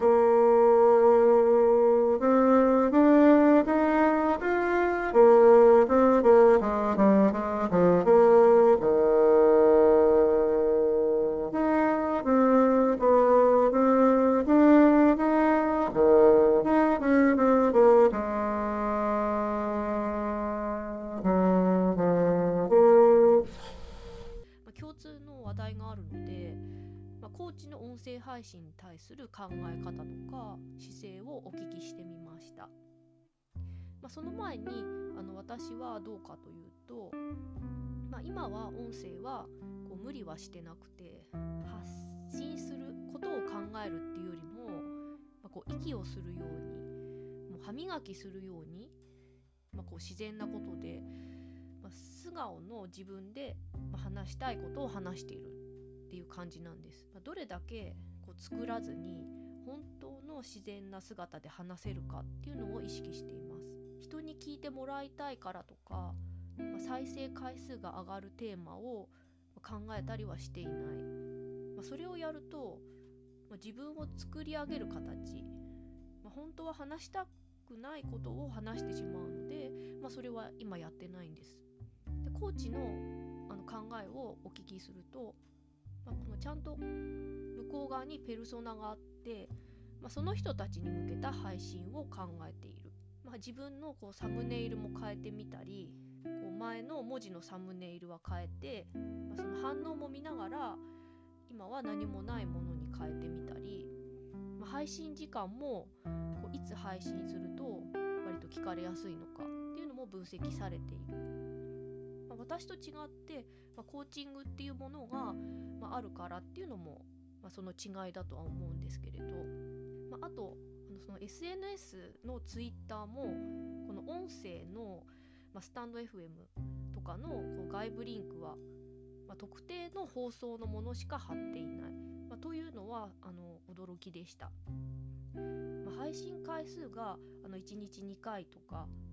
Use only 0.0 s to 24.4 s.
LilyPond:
\new Staff \with { instrumentName = "bassoon" } { \time 4/4 \tempo 4 = 82 ais2. c'4 | d'4 dis'4 f'4 ais4 | c'8 ais8 gis8 g8 gis8 f8 ais4 | dis2.~ dis8. dis'16~ |
dis'8. c'4 b4 c'4 d'16~ | d'8. dis'4 dis4 dis'8 cis'8 c'16~ | c'16 ais8 gis2.~ gis16~ | gis4 fis4 f4 ais4 | }